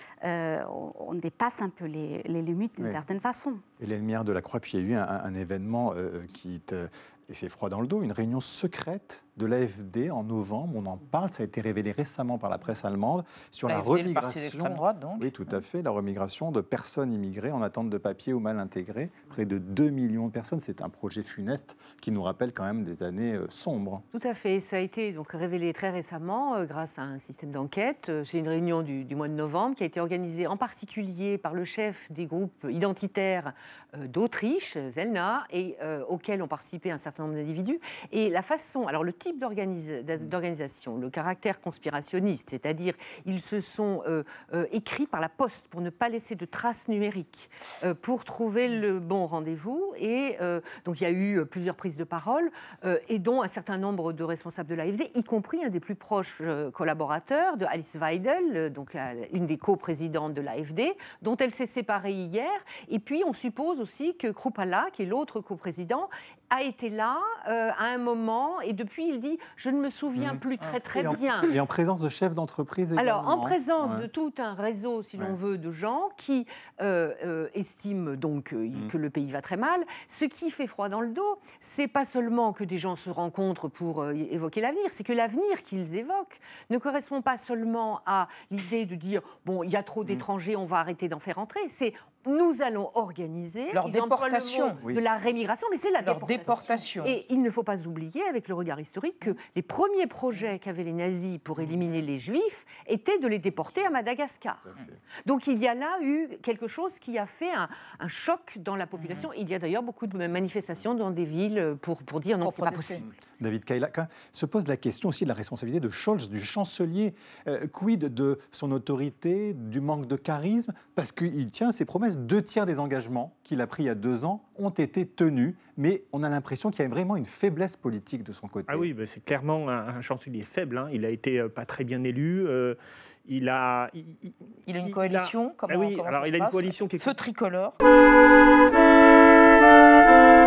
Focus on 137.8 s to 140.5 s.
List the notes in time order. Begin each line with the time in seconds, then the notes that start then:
137.80 B3 D4 G#4 B4
138.70 C#4 E4 A4 E5
139.58 D4 F5
140.03 C4 E4